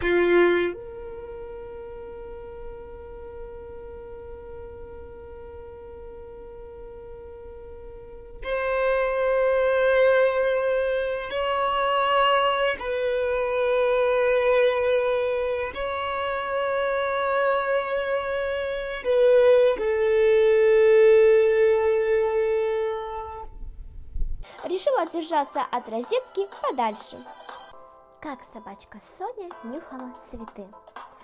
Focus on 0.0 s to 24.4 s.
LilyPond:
\new Staff \with { instrumentName = "violin" } { \time 4/4 \tempo 4 = 82 f'4 ais'2.~ | ais'1~ | ais'2.~ ais'8 c''8~ | c''2.~ c''8 cis''8~ |
cis''4. b'2~ b'8~ | b'4. cis''2~ cis''8~ | cis''2 b'4 a'4~ | a'1 | }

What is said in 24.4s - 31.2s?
решила держаться от розетки подальше. Как собачка Соня нюхала цветы.